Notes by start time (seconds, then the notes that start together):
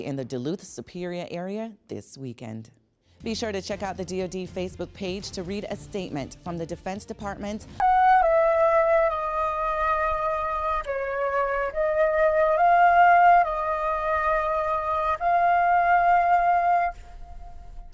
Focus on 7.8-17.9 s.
7.80 F#5
8.22 E5
9.09 D#5
10.85 C#5
11.72 D#5
12.57 F5
13.44 D#5
15.19 F5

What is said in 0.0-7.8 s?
in the Duluth Superior area this weekend. Be sure to check out the DoD Facebook page to read a statement from the Defense Department